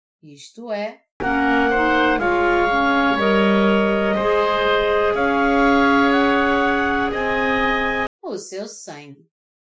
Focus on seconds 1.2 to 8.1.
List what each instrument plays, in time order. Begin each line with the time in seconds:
1.20 double bass A#3, clarinet C#4 F#5, oboe A#4
1.70 clarinet D#4, oboe C5
2.18 double bass G#3, clarinet F4 F5, oboe C#5
2.69 clarinet C#4
3.17 double bass G3, clarinet A#4 D#5
4.15 double bass G#3, clarinet G#4, oboe C5
5.14 double bass C#4, oboe C#5, clarinet F5
6.11 clarinet F#5
7.11 double bass C4, oboe D#5, clarinet G#5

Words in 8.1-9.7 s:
o seu sangue.